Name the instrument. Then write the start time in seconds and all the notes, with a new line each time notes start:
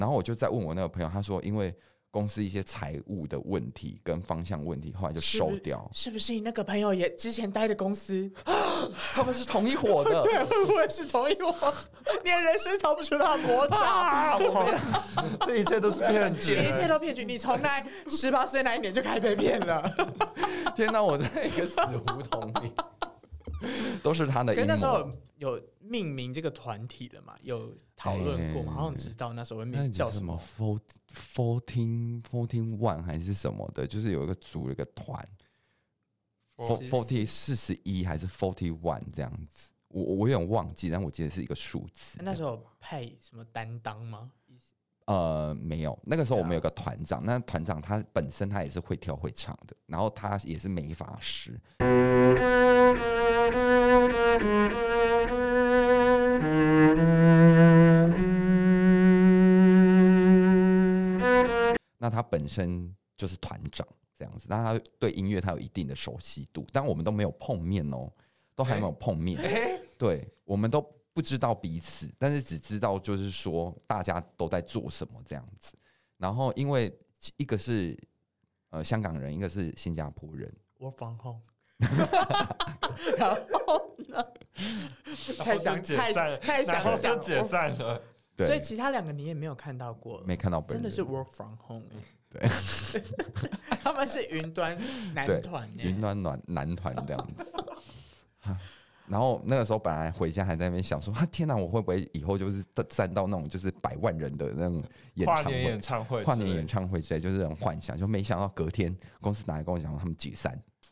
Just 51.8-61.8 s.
cello
51.80 B2
52.38 B3
52.96 A#3
53.53 B3
54.10 A#3
54.41 G#3
54.70 A#3
55.28 B3
56.40 D#3
56.96 E3
58.17 F#3
61.19 B3
61.45 A#3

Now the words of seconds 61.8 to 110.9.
那他本身。就是团长这样子，那他对音乐他有一定的熟悉度，但我们都没有碰面哦，都还没有碰面，对，我们都不知道彼此，但是只知道就是说大家都在做什么这样子。然后因为一个是呃香港人，一个是新加坡人，Work from home，然后呢，太想太太想想解散了，对，所以其他两个你也没有看到过，没看到本人，真的是 Work from home 哎。对，他们是云端男团，云端暖男团这样子。然后那个时候本来回家还在那边想说：“啊，天哪，我会不会以后就是站到那种就是百万人的那种演唱会、跨年演唱会、跨年演唱会之类，就是这种幻想。”就没想到隔天公司打来跟我讲，他们解散。